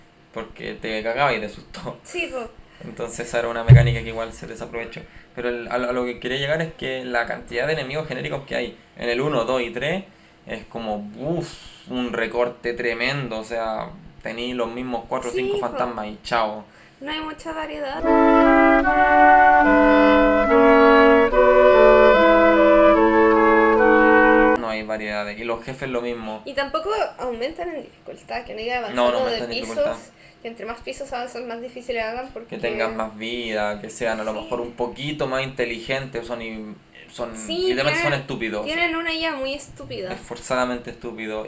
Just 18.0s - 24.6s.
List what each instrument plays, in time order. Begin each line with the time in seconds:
18.00 bassoon C#4, clarinet E4, oboe A4, flute E5
18.44 oboe G4
18.82 bassoon D4, clarinet D4, oboe F#4, flute F#5
19.64 bassoon G#3, oboe B4, flute E5
20.44 bassoon A#3, clarinet C#4, oboe C#5
21.29 bassoon B3, clarinet F#4, oboe B4, flute D5
21.72 bassoon A3
22.13 bassoon G#3, clarinet E4, flute E5
22.55 flute D5
22.94 bassoon A3, oboe A4, flute C#5
23.34 oboe G#4
23.76 clarinet D#4, oboe F#4, flute B4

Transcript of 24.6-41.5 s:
No hay variedades. Y los jefes lo mismo. Y tampoco aumentan en dificultad, que no diga No, avanzando no de aumentan en pisos. Que entre más pisos avanzan, más difícil hagan porque... Que tengan más vida, que sean a lo Sí. mejor un poquito más inteligentes. Son, y, son, Sí, literalmente son estúpidos. Tienen una IA muy estúpida. Esforzadamente estúpidos.